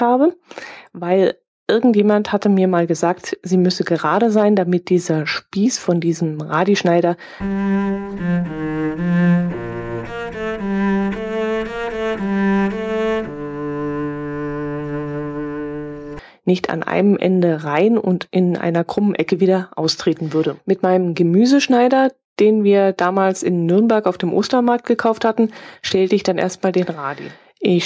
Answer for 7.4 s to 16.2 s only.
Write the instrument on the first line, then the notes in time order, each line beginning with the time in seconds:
cello
7.40 G3
8.19 F3
8.47 D#3
8.97 F3
9.53 A#2
10.06 A#3
10.33 A3
10.59 G3
11.14 A3
11.66 A#3
11.91 A3
12.18 G3
12.71 A3
13.25 D3